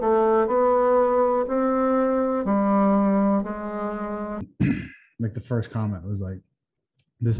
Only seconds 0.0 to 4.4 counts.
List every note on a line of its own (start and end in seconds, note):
0.00 0.47 A3
0.47 1.45 B3
1.47 2.44 C4
2.44 3.42 G3
3.42 4.41 G#3